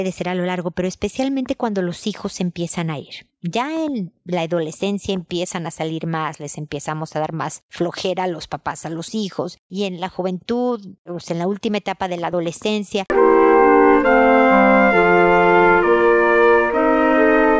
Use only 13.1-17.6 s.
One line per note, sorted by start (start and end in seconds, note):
13.10 14.01 A#3
13.10 14.00 G4
13.16 13.60 E4
13.16 14.04 C5
13.60 14.03 D4
14.01 14.46 A3
14.01 14.92 C4
14.01 14.92 C5
14.01 15.82 F5
14.50 14.93 G3
14.92 15.82 F3
14.92 16.71 F4
14.92 15.81 A4
15.81 16.72 A#3
15.81 17.15 A#4
15.81 16.71 D5
16.72 17.59 C4
16.72 17.59 D#4
16.72 17.59 D#5
17.16 17.59 A4